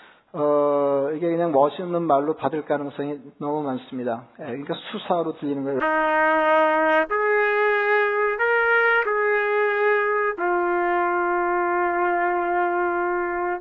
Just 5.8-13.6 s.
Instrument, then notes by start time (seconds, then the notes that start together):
trumpet
5.80 D#4
7.10 G#4
8.38 A#4
9.05 G#4
10.37 F4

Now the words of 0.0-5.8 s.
어, 이게 그냥 멋있는 말로 받을 가능성이 너무 많습니다. 그러니까 수사로 들리는 거예요.